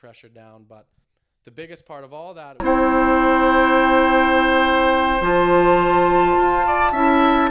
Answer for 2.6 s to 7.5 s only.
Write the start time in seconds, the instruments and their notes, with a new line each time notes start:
2.60 bassoon C4, clarinet E4, oboe C5, flute G5
5.21 bassoon F3, clarinet F4, flute A5
6.36 bassoon F4
6.66 oboe D5
6.91 bassoon C#4, clarinet E4, oboe E5